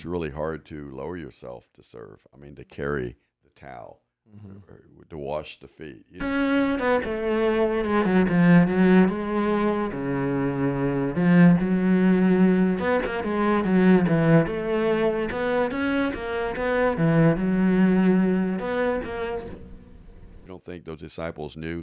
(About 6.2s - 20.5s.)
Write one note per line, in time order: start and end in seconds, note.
6.20 6.79 C#4
6.79 7.00 B3
7.04 7.85 A3
7.85 8.05 G#3
8.05 8.25 F#3
8.29 8.67 F3
8.67 9.08 F#3
9.08 9.91 G#3
9.92 11.15 C#3
11.15 11.56 F3
11.60 12.79 F#3
12.79 13.00 B3
13.05 13.23 A#3
13.23 13.64 G#3
13.64 14.05 F#3
14.07 14.46 E3
14.46 15.29 A3
15.31 15.71 B3
15.71 16.12 C#4
16.14 16.55 A#3
16.55 16.97 B3
16.97 17.36 E3
17.36 18.59 F#3
18.59 19.00 B3
19.04 19.45 A#3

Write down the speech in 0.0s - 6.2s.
really hard to lower yourself to serve. I mean, to carry the towel. Mm-hmm. To wash the feet. You